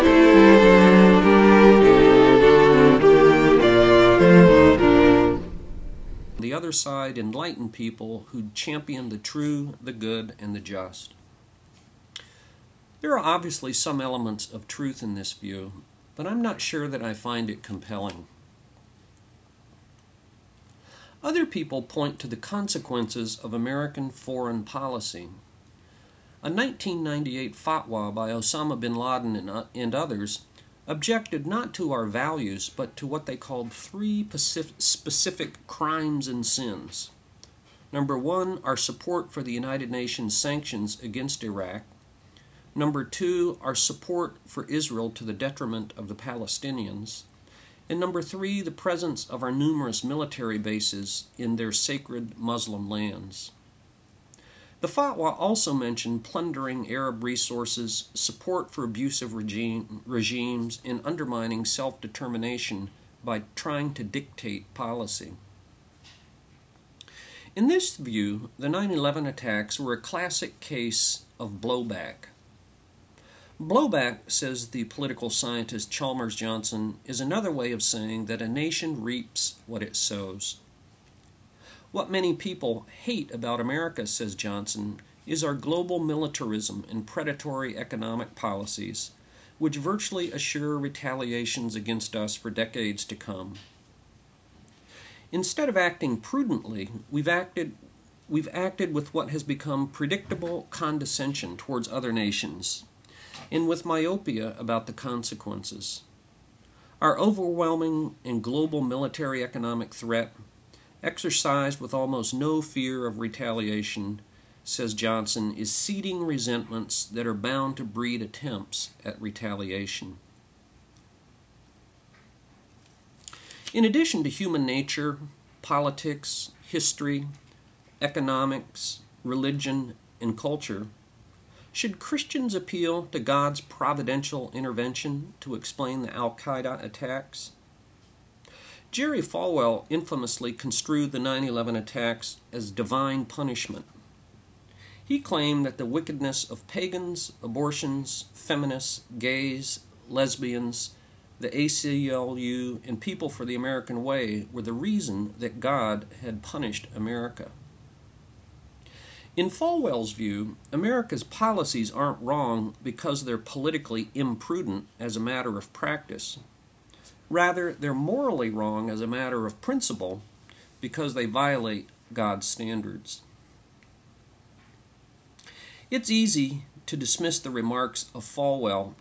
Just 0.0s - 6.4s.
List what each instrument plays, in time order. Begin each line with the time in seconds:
0.00 viola E4, violin A4 C5
0.07 cello A3
0.33 cello G3
0.59 cello F#3, viola D4
1.22 cello G3, violin G4 A#4
1.80 cello C3, viola D#4, violin A4
2.40 cello D3, viola D4, violin F#4
2.71 viola C4
2.98 cello D#3, viola A#3, violin G4
3.59 cello A#2, violin F4 D5
4.18 cello F3, viola A3, violin C5
4.48 cello D#2, violin D#4
4.77 cello A#2, viola F3, violin D4 A#4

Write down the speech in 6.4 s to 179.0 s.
the other side, enlightened people who champion the true, the good, and the just. There are obviously some elements of truth in this view, but I'm not sure that I find it compelling. Other people point to the consequences of American foreign policy. A 1998 fatwa by Osama bin Laden and, uh, and others objected not to our values, but to what they called three specific crimes and sins. Number one, our support for the United Nations sanctions against Iraq. Number two, our support for Israel to the detriment of the Palestinians. And number three, the presence of our numerous military bases in their sacred Muslim lands. The fatwa also mentioned plundering Arab resources, support for abusive regime, regimes, and undermining self determination by trying to dictate policy. In this view, the 9 11 attacks were a classic case of blowback. Blowback, says the political scientist Chalmers Johnson, is another way of saying that a nation reaps what it sows. What many people hate about America, says Johnson, is our global militarism and predatory economic policies, which virtually assure retaliations against us for decades to come. Instead of acting prudently, we've acted we've acted with what has become predictable condescension towards other nations, and with myopia about the consequences. Our overwhelming and global military economic threat exercised with almost no fear of retaliation, says Johnson, is seeding resentments that are bound to breed attempts at retaliation. In addition to human nature, politics, history, economics, religion, and culture, should Christians appeal to God's providential intervention to explain the Al Qaeda attacks? Jerry Falwell infamously construed the 9 11 attacks as divine punishment. He claimed that the wickedness of pagans, abortions, feminists, gays, lesbians, the ACLU, and People for the American Way were the reason that God had punished America. In Falwell's view, America's policies aren't wrong because they're politically imprudent as a matter of practice. Rather, they're morally wrong as a matter of principle because they violate God's standards. It's easy to dismiss the remarks of Falwell